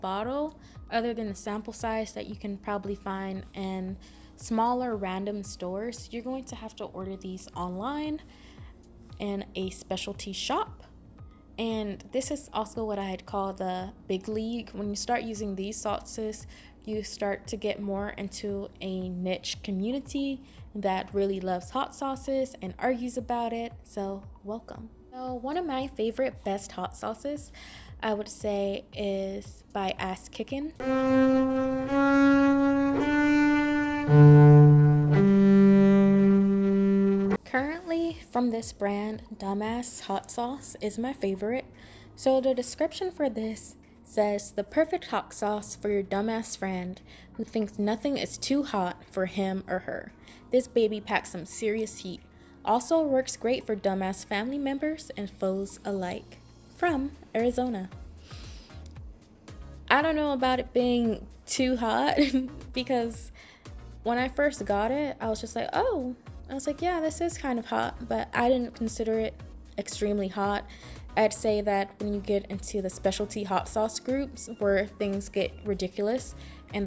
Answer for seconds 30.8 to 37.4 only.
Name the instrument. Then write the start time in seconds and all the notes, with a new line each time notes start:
double bass
30.80 C4
31.86 C#4
32.99 D4
34.08 D3
35.14 G3